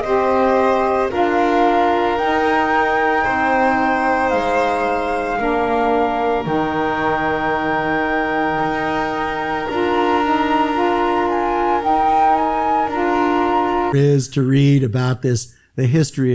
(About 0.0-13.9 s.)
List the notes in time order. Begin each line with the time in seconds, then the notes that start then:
0.00 C4 G4 C5 D#5
1.09 D4 F4 A#4 F5
2.17 D#4 G5
3.24 C4 C5
4.29 G#3 F5
5.37 A#3 D4 A#4
6.44 D#3 D#4 G5
8.60 D#4
9.67 D4 F4 A#5
10.23 D#4
10.73 F4
11.28 G#5
11.82 D#4 G5
12.35 G#5
12.87 D4 F4 A#5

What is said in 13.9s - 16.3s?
is to read about this, the history